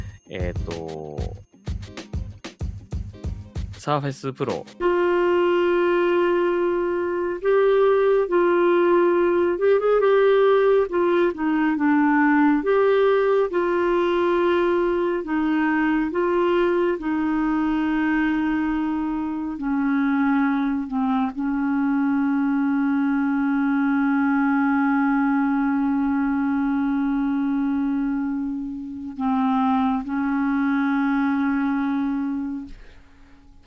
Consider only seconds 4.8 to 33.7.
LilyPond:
\new Staff \with { instrumentName = "clarinet" } { \time 4/4 \tempo 4 = 69 f'2. g'4 | f'4. g'16 gis'16 g'4 f'8 dis'8 | d'4 g'4 f'2 | dis'4 f'4 dis'2~ |
dis'4 cis'4. c'8 cis'4~ | cis'1~ | cis'1 | c'4 cis'2. | }